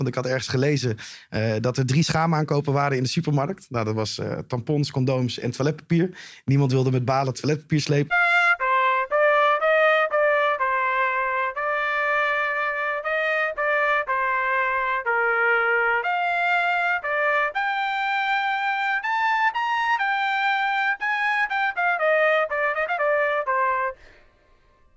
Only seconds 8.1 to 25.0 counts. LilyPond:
\new Staff \with { instrumentName = "trumpet" } { \time 4/4 \tempo 4 = 121 f''4 c''4 d''4 dis''4 | d''4 c''2 d''4~ | d''2 dis''4 d''4 | c''2 ais'2 |
f''2 d''4 g''4~ | g''2 a''4 ais''4 | g''2 gis''4 g''8 f''8 | dis''4 d''8 dis''16 f''16 d''4 c''4 | }